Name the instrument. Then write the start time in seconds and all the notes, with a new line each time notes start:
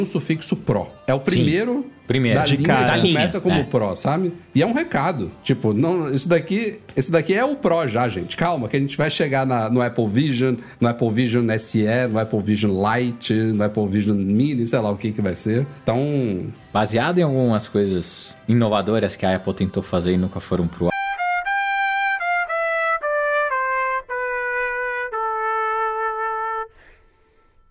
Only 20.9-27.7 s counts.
trumpet
20.90 G5
21.17 F5
21.45 G5
22.19 F5
22.48 E5
23.01 D5
23.50 C5
24.08 B4
25.12 A4